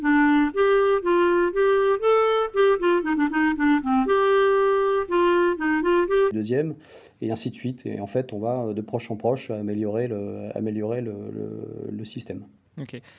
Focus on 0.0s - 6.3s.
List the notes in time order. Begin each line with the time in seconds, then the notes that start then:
0.00 D4
0.53 G4
1.02 F4
1.52 G4
1.99 A4
2.53 G4
2.79 F4
3.02 D#4
3.16 D4
3.30 D#4
3.55 D4
3.81 C4
4.06 G4
5.08 F4
5.56 D#4
5.82 F4
6.07 G4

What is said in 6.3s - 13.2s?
deuxième, et ainsi de suite. Et en fait, on va de proche en proche améliorer le, améliorer le, le système. Ok,